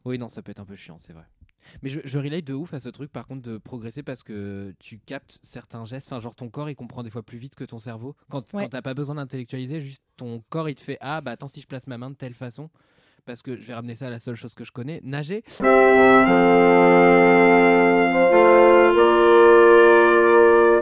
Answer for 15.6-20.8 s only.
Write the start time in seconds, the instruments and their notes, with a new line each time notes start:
15.60 clarinet C4, bassoon C4, horn G4, trumpet E5
15.94 bassoon C3
16.25 bassoon F3, horn A4, trumpet F5
18.11 horn C5
18.28 bassoon A3, clarinet F4
18.93 bassoon A#3, horn A#4, trumpet D5